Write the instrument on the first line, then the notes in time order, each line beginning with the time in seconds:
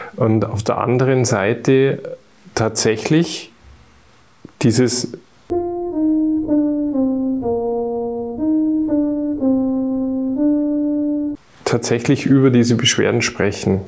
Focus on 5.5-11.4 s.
tuba
5.50 F4
5.92 D#4
6.47 D4
6.92 C4
7.42 A#3
8.37 D#4
8.88 D4
9.39 C4
10.36 D4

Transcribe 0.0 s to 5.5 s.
Und auf der anderen Seite tatsächlich dieses